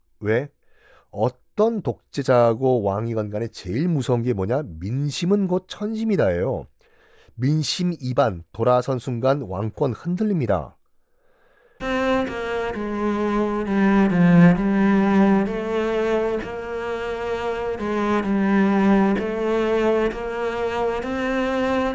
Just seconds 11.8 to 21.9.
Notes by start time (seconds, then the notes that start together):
11.80 C4
12.27 A#3
12.74 G#3
13.65 G3
14.10 F3
14.56 G3
15.46 A3
16.43 A#3
17.78 G#3
18.23 G3
19.18 A3
20.11 A#3
21.02 C4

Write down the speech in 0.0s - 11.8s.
왜? 어떤 독재자하고 왕이건 간에 제일 무서운 게 뭐냐? 민심은 곧 천심이다예요. 민심 이반 돌아선 순간 왕권 흔들립니다.